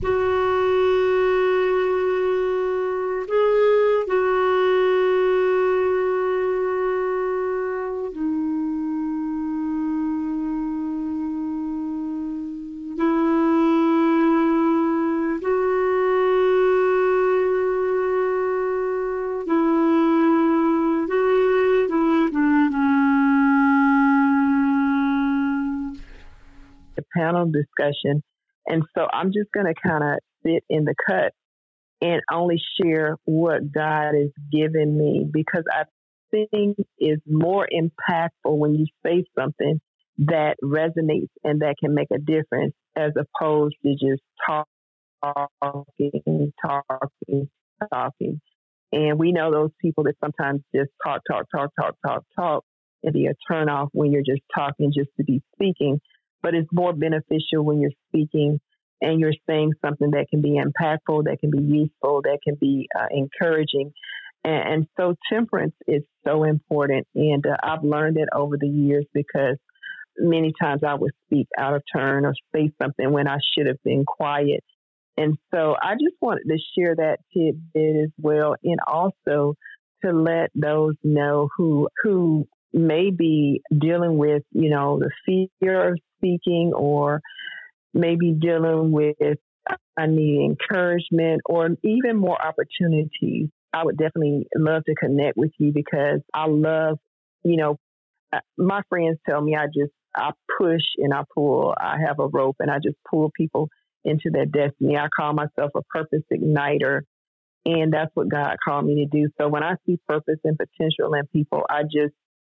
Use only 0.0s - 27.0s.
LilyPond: \new Staff \with { instrumentName = "clarinet" } { \time 4/4 \tempo 4 = 74 fis'1 | gis'4 fis'2.~ | fis'2 dis'2~ | dis'1 |
e'2. fis'4~ | fis'1 | e'2 fis'4 e'8 d'8 | cis'1 | }